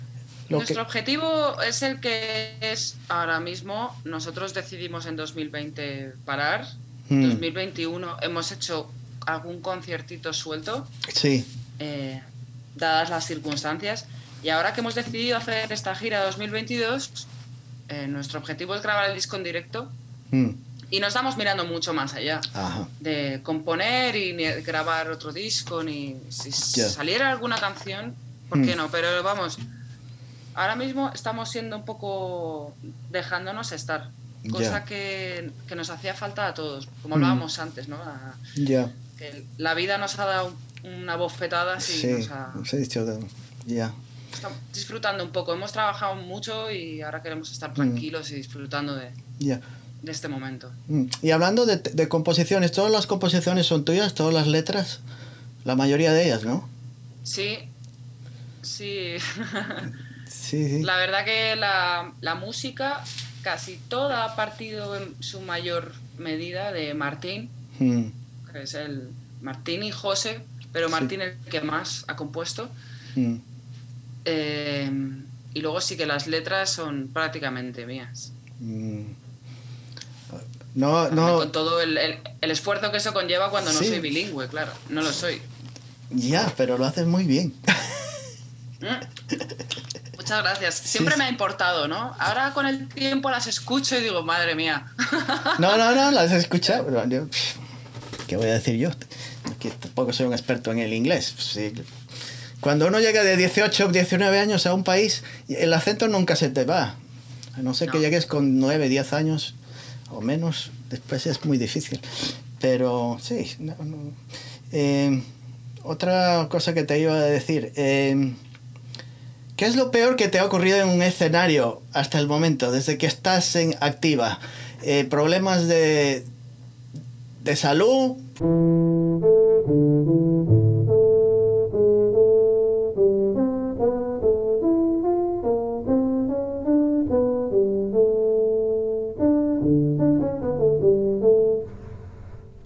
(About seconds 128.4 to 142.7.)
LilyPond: \new Staff \with { instrumentName = "tuba" } { \time 4/4 \tempo 4 = 145 e2 a4 d4 | e4 a,4 a2 | gis4 a2 g4 | c'4 b4 a4 e'4 |
f'4 ais4 c'4 cis'4 | d'4 b4 g4 a4~ | a2 d'4 d4 | d'8 cis'8 b8 a8 g4 a4 | }